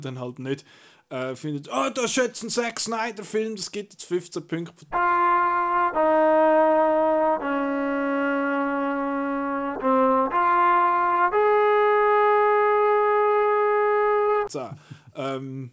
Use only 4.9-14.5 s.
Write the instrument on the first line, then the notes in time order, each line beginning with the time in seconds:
trombone
4.93 F4
5.94 D#4
7.40 C#4
9.80 C4
10.31 F4
11.32 G#4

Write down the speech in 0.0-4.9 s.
dann halt nicht äh, finden, oh, das ist jetzt ein Zack Snyder-Film, das gibt jetzt 15 Punkte von